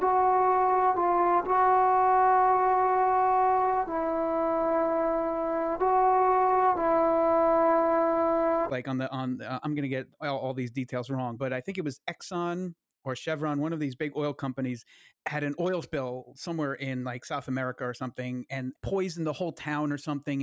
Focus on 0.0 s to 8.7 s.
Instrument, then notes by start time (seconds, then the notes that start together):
trombone
0.00 F#4
0.95 F4
1.45 F#4
3.87 E4
5.80 F#4
6.76 E4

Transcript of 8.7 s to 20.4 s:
Like on the on, uh, I'm going to get all, all, these details wrong, but I think it was Exxon or Chevron, one of these big oil companies, had an oil spill somewhere in like South America or something and poisoned the whole town or something.